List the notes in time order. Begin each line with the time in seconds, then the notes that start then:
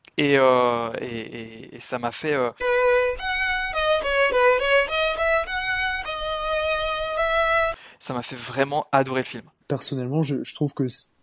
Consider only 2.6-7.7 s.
2.60 B4
3.18 F#5
3.73 D#5
4.03 C#5
4.31 B4
4.59 C#5
4.88 D#5
5.17 E5
5.46 F#5
6.04 D#5
7.17 E5